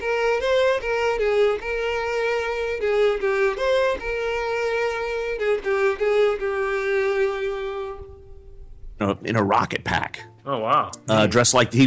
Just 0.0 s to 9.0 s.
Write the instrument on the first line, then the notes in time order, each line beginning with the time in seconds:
violin
0.00 A#4
0.40 C5
0.81 A#4
1.18 G#4
1.61 A#4
2.79 G#4
3.20 G4
3.57 C5
3.99 A#4
5.38 G#4
5.64 G4
5.98 G#4
6.39 G4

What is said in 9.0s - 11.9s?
a in a rocket pack Oh wow. uh, dressed like he